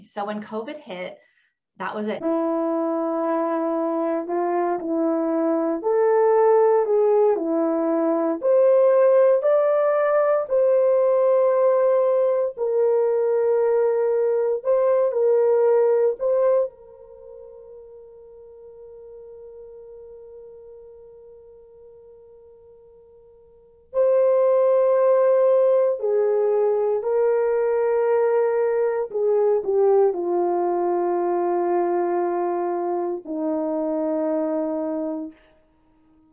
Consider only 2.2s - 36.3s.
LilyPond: \new Staff \with { instrumentName = "horn" } { \time 4/4 \tempo 4 = 58 e'2 f'8 e'4 a'8~ | a'8 gis'8 e'4 c''4 d''4 | c''2 ais'2 | c''8 ais'4 c''8 ais'2~ |
ais'1~ | ais'4 c''2 gis'4 | ais'2 gis'8 g'8 f'4~ | f'2 dis'2 | }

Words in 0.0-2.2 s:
So when COVID hit, that was it.